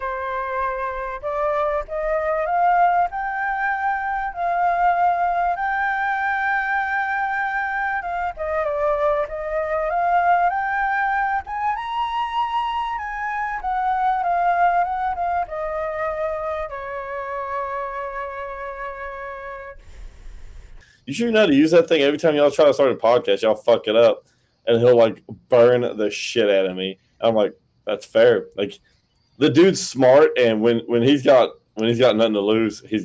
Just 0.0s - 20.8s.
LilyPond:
\new Staff \with { instrumentName = "flute" } { \time 4/4 \tempo 4 = 97 c''2 d''4 dis''4 | f''4 g''2 f''4~ | f''4 g''2.~ | g''4 f''8 dis''8 d''4 dis''4 |
f''4 g''4. gis''8 ais''4~ | ais''4 gis''4 fis''4 f''4 | fis''8 f''8 dis''2 cis''4~ | cis''1 | }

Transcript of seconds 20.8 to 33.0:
"You sure you know how to use that thing?" Every time y'all try to start a podcast, y'all fuck it up, and he'll like burn the shit out of me. I'm like, "That's fair." Like the dude's smart, and when when he's got when he's got nothing to lose, he's